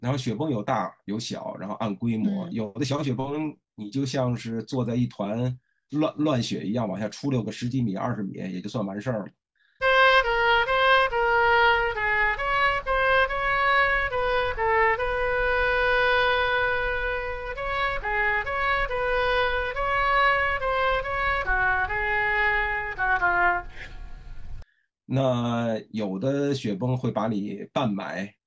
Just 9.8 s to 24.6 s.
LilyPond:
\new Staff \with { instrumentName = "oboe" } { \time 4/4 \tempo 4 = 139 c''4 ais'4 c''4 ais'4~ | ais'4 gis'4 cis''4 c''4 | cis''2 b'4 a'4 | b'1~ |
b'2 cis''4 gis'4 | cis''4 b'2 cis''4~ | cis''4 c''4 cis''4 fis'4 | gis'2~ gis'8 fis'8 f'4 | }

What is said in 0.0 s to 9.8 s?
然后雪崩有大有小，然后按规模，嗯有的小雪崩你就像是坐在一团乱乱雪一样往下出溜个十几米、二十米，也就算完事儿了。